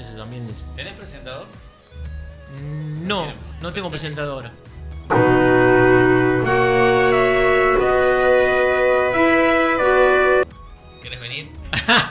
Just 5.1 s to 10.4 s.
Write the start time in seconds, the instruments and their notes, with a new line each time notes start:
5.10 double bass B2, clarinet D#4, viola F#4, trumpet B4
6.42 double bass A#3, clarinet F#4, viola C#5, trumpet F#5
7.11 trumpet E5
7.77 double bass B3, viola B4, trumpet D#5
9.12 double bass E4, clarinet E4, trumpet E5
9.77 double bass B3, clarinet F#4, trumpet D5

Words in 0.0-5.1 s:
Eso también es. ¿Tenés presentador? No, no tengo presentadora.